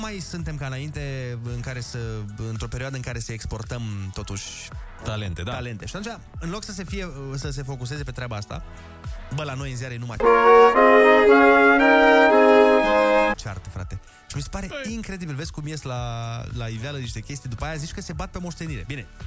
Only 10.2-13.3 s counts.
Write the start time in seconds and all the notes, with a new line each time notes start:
10.20 A#3 F4 A#4 C#5
10.45 F#4
10.73 C4 F4 G#4 D#5
11.03 D#4
11.26 C#4 F5
11.78 D#4 A#4 G5
12.28 C4 G#4 G#5
12.83 G#3 C5